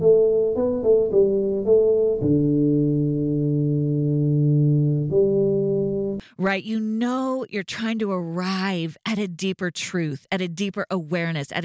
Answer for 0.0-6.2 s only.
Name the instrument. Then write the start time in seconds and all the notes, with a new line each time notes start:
tuba
0.00 A3
0.55 B3
0.83 A3
1.11 G3
1.65 A3
2.21 D3
5.10 G3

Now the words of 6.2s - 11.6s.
right? You know, you're trying to arrive at a deeper truth, at a deeper awareness, at